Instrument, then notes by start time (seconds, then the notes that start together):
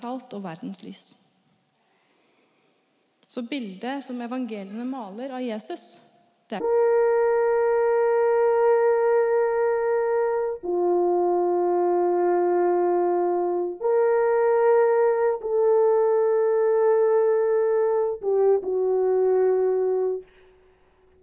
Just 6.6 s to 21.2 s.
horn
6.60 A#4
10.63 F4
13.80 A#4
15.41 A4
18.21 G4
18.63 F#4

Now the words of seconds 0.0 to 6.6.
salt og verdens lys. Så bildet som evangeliene maler av Jesus, det